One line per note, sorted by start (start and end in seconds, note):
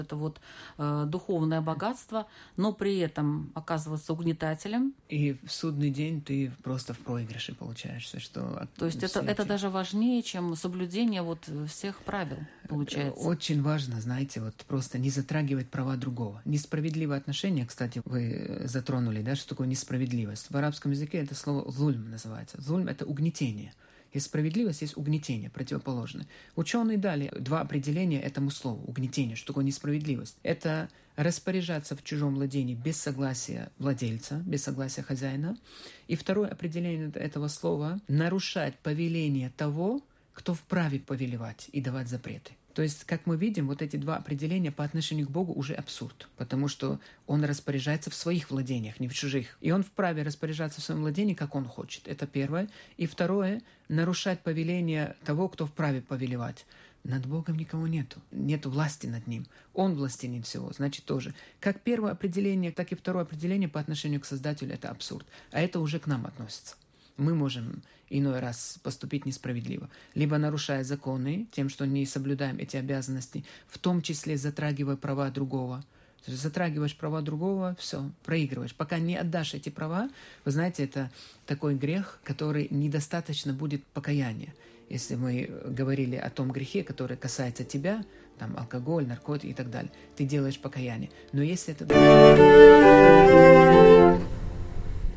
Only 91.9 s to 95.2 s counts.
91.90 92.36 D3
91.90 92.36 A3
91.90 92.35 F#4
91.90 92.36 D5
92.36 92.82 F#3
92.36 93.24 D4
92.36 92.81 A4
92.81 93.03 G3
92.81 93.94 G4
92.81 93.25 B4
93.03 93.26 F3
93.24 93.69 E3
93.24 94.14 C4
93.24 93.70 C5
93.69 94.14 F3
93.69 94.17 A4
93.94 94.16 F4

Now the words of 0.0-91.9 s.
это вот э, духовное богатство, но при этом оказываться угнетателем. И в судный день ты просто в проигрыше получаешься, что... То есть это, это даже важнее, чем соблюдение вот всех правил, получается. Очень важно, знаете, вот просто не затрагивать права другого. Несправедливое отношение, кстати, вы э, затронули, да, что такое несправедливость. В арабском языке это слово «зульм» называется. «Зульм»— это угнетение. Есть справедливость, есть угнетение, противоположное. Ученые дали два определения этому слову– угнетение. Что такое несправедливость? Это распоряжаться в чужом владении без согласия владельца, без согласия хозяина. И второе определение этого слова– нарушать повеление того, кто вправе повелевать и давать запреты. То есть, как мы видим, вот эти два определения по отношению к Богу уже абсурд, потому что Он распоряжается в своих владениях, не в чужих. И Он вправе распоряжаться в своем владении, как Он хочет. Это первое. И второе– нарушать повеление того, кто вправе повелевать. Над Богом никого нету. Нет власти над Ним. Он властелин всего. Значит, тоже. Как первое определение, так и второе определение по отношению к Создателю– это абсурд. А это уже к нам относится мы можем иной раз поступить несправедливо. Либо нарушая законы тем, что не соблюдаем эти обязанности, в том числе затрагивая права другого. Затрагиваешь права другого, все, проигрываешь. Пока не отдашь эти права, вы знаете, это такой грех, который недостаточно будет покаяния. Если мы говорили о том грехе, который касается тебя, там алкоголь, наркотики и так далее, ты делаешь покаяние. Но если этот